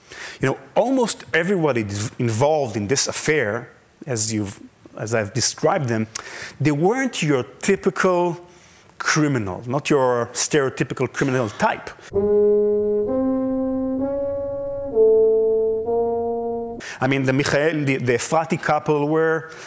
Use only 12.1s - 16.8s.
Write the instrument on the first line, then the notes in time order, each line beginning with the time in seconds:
tuba
12.13 G#3
13.06 C4
13.98 C#4
14.91 A3
15.85 A#3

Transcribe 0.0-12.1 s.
You know, almost everybody involved in this affair, as you've as I've described them, they weren't your typical criminal, not your stereotypical criminal type.